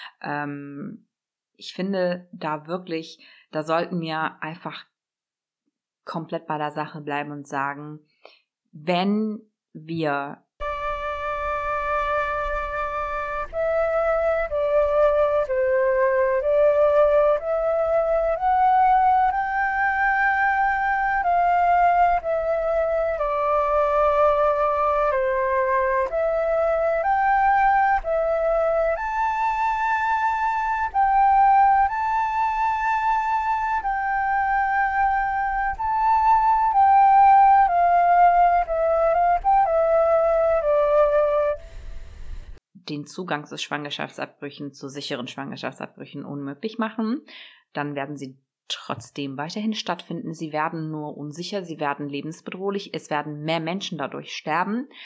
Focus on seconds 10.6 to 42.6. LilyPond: \new Staff \with { instrumentName = "flute" } { \time 4/4 \tempo 4 = 62 d''2. e''4 | d''4 c''4 d''4 e''4 | fis''4 g''2 f''4 | e''4 d''2 c''4 |
e''4 g''4 e''4 a''4~ | a''4 g''4 a''2 | g''2 a''4 g''4 | f''4 e''8 f''16 g''16 e''4 d''4 | }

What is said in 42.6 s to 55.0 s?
den Zugang zu Schwangerschaftsabbrüchen, zu sicheren Schwangerschaftsabbrüchen unmöglich machen, dann werden sie trotzdem weiterhin stattfinden. Sie werden nur unsicher, sie werden lebensbedrohlich, es werden mehr Menschen dadurch sterben.